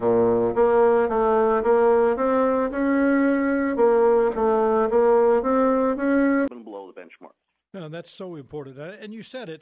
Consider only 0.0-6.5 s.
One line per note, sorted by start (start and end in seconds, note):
0.00 0.54 A#2
0.55 1.08 A#3
1.08 1.62 A3
1.63 2.16 A#3
2.16 2.70 C4
2.70 3.76 C#4
3.76 4.30 A#3
4.35 4.89 A3
4.90 5.42 A#3
5.42 5.96 C4
5.96 6.48 C#4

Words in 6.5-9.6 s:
been below the benchmark. No, that's so important. Uh, and you said it.